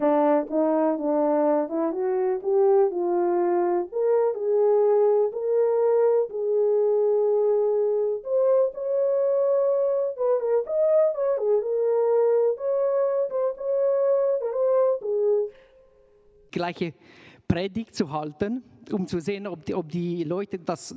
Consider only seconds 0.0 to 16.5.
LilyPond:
\new Staff \with { instrumentName = "horn" } { \time 4/4 \tempo 4 = 124 d'4 dis'4 d'4. e'8 | fis'4 g'4 f'2 | ais'4 gis'2 ais'4~ | ais'4 gis'2.~ |
gis'4 c''4 cis''2~ | cis''4 b'8 ais'8 dis''4 cis''8 gis'8 | ais'2 cis''4. c''8 | cis''4.~ cis''16 ais'16 c''4 gis'4 | }